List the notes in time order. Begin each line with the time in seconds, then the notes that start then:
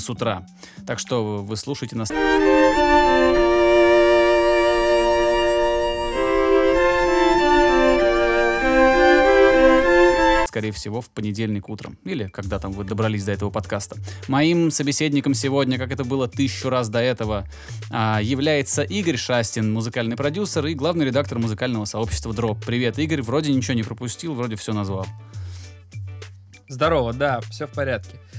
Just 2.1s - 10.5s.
2.10 D#4 G4 A#4 G5
2.39 C5 A5
2.74 D4 F4 D5
3.05 C4
3.34 A#3 A#5
6.11 E4 G4 C5
6.74 F4 A5
7.06 E4
7.39 D4 D5
7.67 C4
7.99 A#3 G5
8.60 C4 E4 C5
8.92 D4 F4
9.23 E4 G4
9.53 C4 E4
9.82 F4 A5
10.16 E4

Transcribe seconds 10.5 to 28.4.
скорее всего, в понедельник утром. Или когда там вы добрались до этого подкаста. Моим собеседником сегодня, как это было тысячу раз до этого, а, является Игорь Шастин, музыкальный продюсер и главный редактор музыкального сообщества Drop. Привет, Игорь. Вроде ничего не пропустил, вроде все назвал. Здорово, да, все в порядке.